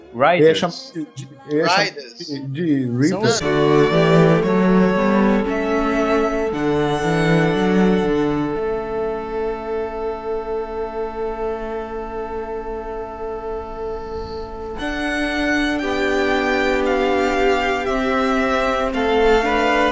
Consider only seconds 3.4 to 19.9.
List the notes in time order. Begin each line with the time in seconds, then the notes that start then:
3.40 D3 A3 F#4 D5
3.90 E3 G4
4.42 F#3 A4 C#5
4.94 G3 B3
5.45 A3 C#4 E5
6.51 D3 D4 F#5
7.02 E3
7.54 F#3
8.04 D3
8.55 A3 C#4 E5
14.78 D4 F#5
15.78 B3 G4 G5
16.85 F5
17.85 C4 E5
18.92 A3 A4 F5
19.42 D4 B4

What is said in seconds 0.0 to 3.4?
Riders. de, de, Riders. de, de São, Reapers.